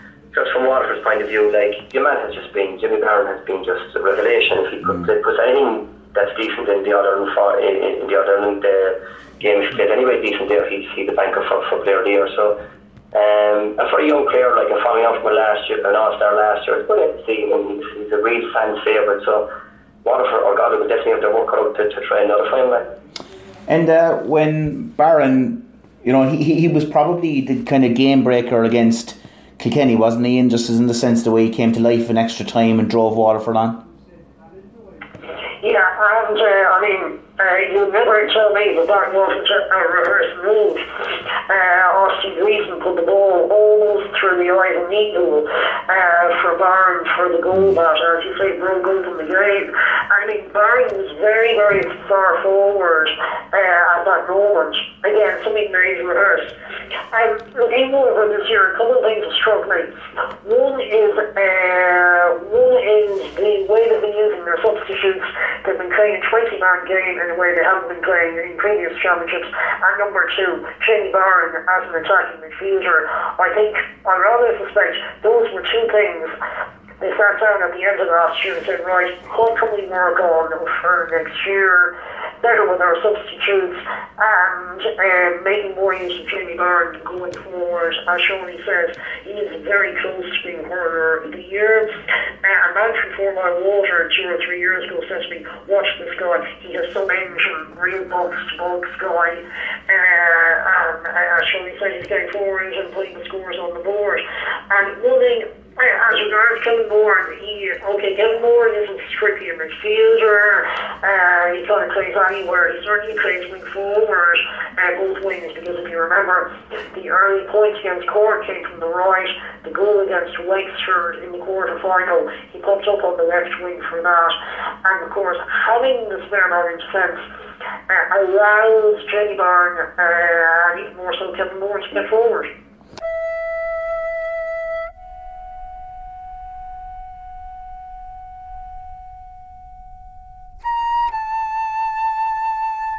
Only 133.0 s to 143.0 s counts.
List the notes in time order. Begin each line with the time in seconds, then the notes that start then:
133.00 E5
134.88 F#5
140.63 A#5
141.11 A5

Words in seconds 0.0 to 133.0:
just from Waterford's point of view, like your man has just been Jamie Barron has been just a revelation. If he could mm. put anything that's decent in the other in, in the other in the game, if he played anyway decent there, he's he's the banker for, for player of the year. So. Um, and for a young player like a following on from last year, an All Star last year, it's good to see him. He's, he's a real fan favourite. So Waterford or Galway would definitely have to work out to, to try another final. And uh, when Barron, you know, he, he was probably the kind of game breaker against Kilkenny, wasn't he? And just in the sense the way he came to life in extra time and drove Waterford on. Yeah, and uh, I mean, uh, you never tell me that that wasn't a reverse move. Uh, Austin Gleeson put the ball almost through the eye of needle uh, for Barron for the goal batter, as you say, broke open the game. I mean, Barron was very, very far forward uh, at that moment. Again, something very reversed. Um, looking over this year, a couple of things have struck me. One is, uh, one is the way they've been using their substitutes. They've playing a 20-man game in a way they haven't been playing in previous championships. And number two, Jamie Barron as an attacking midfielder. I think, I rather suspect those were two things they sat down at the end of last year and said, right, what can we work on for next year? Better with our substitutes and um, making more use of Jamie Barron going forward. As Seánie says, he is very close to being hurler of the year. Uh, a man from Fourmilewater two or three years ago said to me, watch this guy, he has some engine, real box to box guy. Uh, and uh, as Seánie said, he's getting forward and putting the scores on the board. And one thing as regards Kevin Moore, he okay, Kevin Moore isn't strictly a midfielder. Uh, he kind of plays anywhere. He certainly plays wing forward, uh, both wings. Because if you remember, the early points against Cork came from the right. The goal against Wexford in the quarter final, he popped up on the left wing for that. And of course, having the spare man in defence. Uh, allows Jamie Barron uh, and even more so Kevin Moore to get forward.